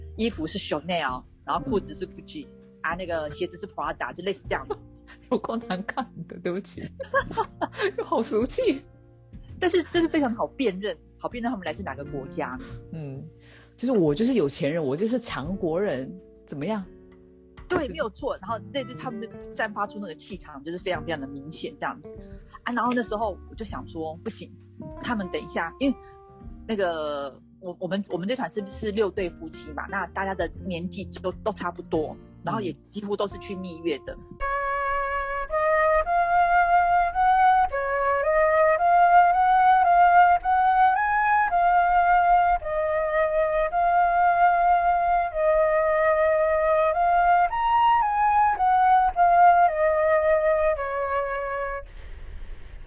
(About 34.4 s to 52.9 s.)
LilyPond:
\new Staff \with { instrumentName = "flute" } { \time 4/4 \tempo 4 = 110 cis''2 dis''4 f''4~ | f''4 fis''4 cis''4 dis''4 | f''4 fis''4 f''4 fis''4 | gis''4 f''2 dis''4~ |
dis''4 f''2. | dis''2. f''4 | ais''4 gis''4 fis''4 f''4 | dis''2 cis''2 | }